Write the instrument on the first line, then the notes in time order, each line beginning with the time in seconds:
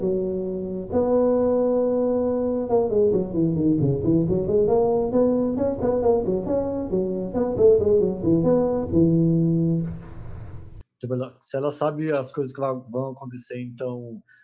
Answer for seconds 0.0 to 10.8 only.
tuba
0.00 F#3
0.92 B3
2.69 A#3
2.89 G#3
3.13 F#3
3.33 E3
3.55 D#3
3.80 C#3
4.04 E3
4.28 F#3
4.47 G#3
4.67 A#3
5.12 B3
5.56 C#4
5.81 B3
6.02 A#3
6.26 F#3
6.46 C#4
6.90 F#3
7.34 B3
7.57 A3
7.79 G#3
8.00 F#3
8.23 E3
8.43 B3
8.92 E3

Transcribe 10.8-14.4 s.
tipo, ela, se ela sabe as coisas que vão acontecer, então